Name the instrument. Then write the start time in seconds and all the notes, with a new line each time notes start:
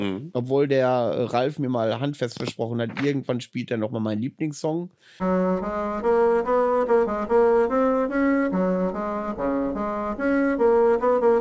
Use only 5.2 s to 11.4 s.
bassoon
5.20 F#3
5.61 G#3
6.02 A#3
6.44 B3
6.87 A#3
7.06 G#3
7.28 A#3
7.68 C4
8.09 C#4
8.51 F#3
8.92 G#3
9.37 C#3
9.74 G#3
10.17 C#4
10.57 A#3
10.99 B3
11.20 A#3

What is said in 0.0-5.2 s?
Mhm. Obwohl der äh, Ralf mir mal handfest versprochen hat, irgendwann spielt er noch mal meinen Lieblingssong.